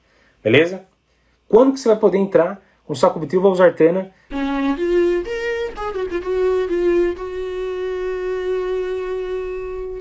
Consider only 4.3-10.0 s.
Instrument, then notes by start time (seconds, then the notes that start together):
viola
4.31 C#4
4.77 F4
5.25 A#4
5.76 G#4
5.95 F#4
6.11 F4
6.22 F#4
6.68 F4
7.16 F#4